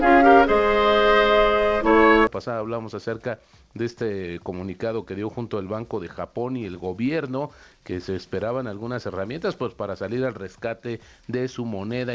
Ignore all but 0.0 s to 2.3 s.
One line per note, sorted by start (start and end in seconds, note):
0.00 0.47 C#4
0.00 0.22 F4
0.00 0.23 G#4
0.00 0.45 F5
0.22 0.44 G4
0.22 0.46 A#4
0.45 1.83 G#3
0.45 1.81 G#4
0.45 1.84 C5
0.45 1.83 D#5
1.81 2.27 A3
1.81 2.26 E4
1.81 2.27 C#5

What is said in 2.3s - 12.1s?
pasada hablamos acerca de este comunicado que dio junto al Banco de Japón y el gobierno que se esperaban algunas herramientas pues para salir al rescate de su moneda.